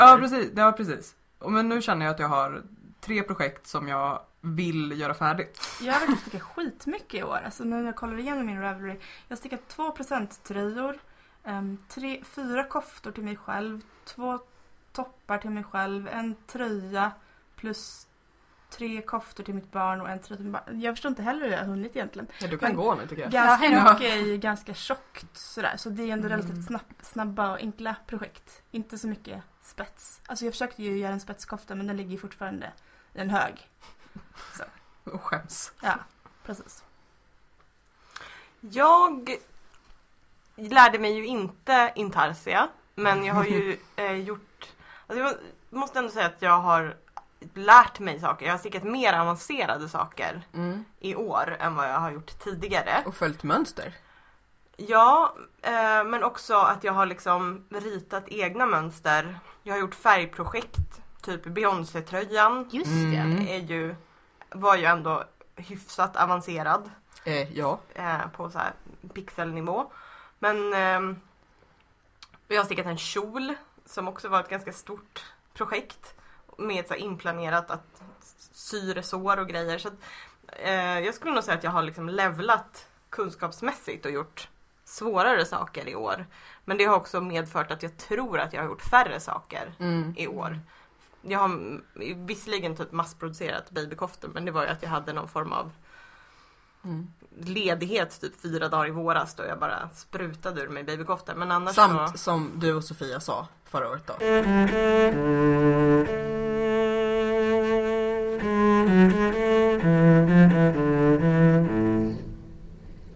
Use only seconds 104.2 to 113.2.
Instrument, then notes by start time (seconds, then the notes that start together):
cello
104.20 A3
104.44 G3
104.70 A3
105.12 D3
106.06 A3
108.41 G#3
108.87 F#3
109.11 G#3
109.32 A3
109.82 E3
110.27 F3
110.52 E3
110.73 D3
111.19 E3
111.67 A2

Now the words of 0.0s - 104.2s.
Ja precis, ja precis. Och men nu känner jag att jag har tre projekt som jag vill göra färdigt. Jag har verkligen stickat skitmycket i år. Alltså när jag kollar igenom min Ravelry. Jag har stickat 2% tröjor, um, tre, fyra koftor till mig själv, två toppar till mig själv, en tröja plus tre koftor till mitt barn och en tröja till mitt barn. Jag förstår inte heller hur jag har hunnit egentligen. Ja, du kan Men- gå nu tycker jag. Ganska Ja. mycket är ju ganska tjockt sådär. Så det är ändå Mm. relativt snabb, snabba och enkla projekt. Inte så mycket spets. Alltså jag försökte ju göra en spetskofta men den ligger ju fortfarande i en hög. Och skäms. Ja, precis. Jag lärde mig ju inte intarsia men jag har ju eh, gjort, alltså jag måste ändå säga att jag har lärt mig saker. Jag har stickat mer avancerade saker Mm. i år än vad jag har gjort tidigare. Och följt mönster. Ja, eh, men också att jag har liksom ritat egna mönster. Jag har gjort färgprojekt, typ Beyoncé-tröjan Just Mm. det. är ju, var ju ändå hyfsat avancerad. Eh, ja. eh, på så här pixelnivå. Men ehm, jag har stickat en kjol som också var ett ganska stort projekt med så inplanerat att sy resår och grejer. Så att, eh, jag skulle nog säga att jag har liksom levlat kunskapsmässigt och gjort svårare saker i år. Men det har också medfört att jag tror att jag har gjort färre saker Mm. i år. Jag har visserligen typ massproducerat babykoftor men det var ju att jag hade någon form av Mm. ledighet typ fyra dagar i våras då jag bara sprutade ur mig babykoftor. Men annars Samt så, som du och Sofia sa förra året då.